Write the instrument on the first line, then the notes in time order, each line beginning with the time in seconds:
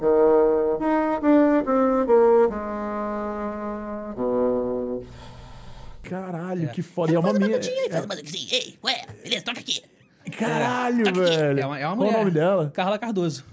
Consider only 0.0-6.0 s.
bassoon
0.00 D#3
0.78 D#4
1.21 D4
1.65 C4
2.06 A#3
2.49 G#3
4.14 B2